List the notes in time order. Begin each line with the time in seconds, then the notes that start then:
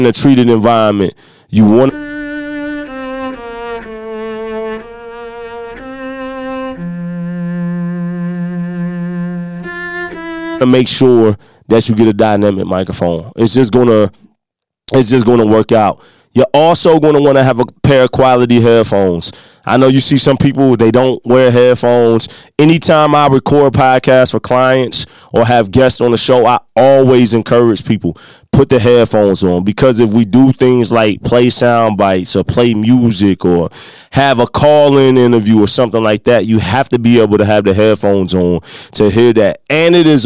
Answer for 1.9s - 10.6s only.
1.90 D4
2.86 C4
3.34 A#3
3.84 A3
4.80 A#3
5.78 C4
6.76 F3
9.63 F4
10.14 E4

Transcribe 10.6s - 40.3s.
to make sure that you get a dynamic microphone. It's just gonna, it's just gonna work out. You're also to want to have a pair of quality headphones. I know you see some people they don't wear headphones. Anytime I record podcasts for clients or have guests on the show, I always encourage people put the headphones on because if we do things like play sound bites or play music or have a call-in interview or something like that, you have to be able to have the headphones on to hear that. And it is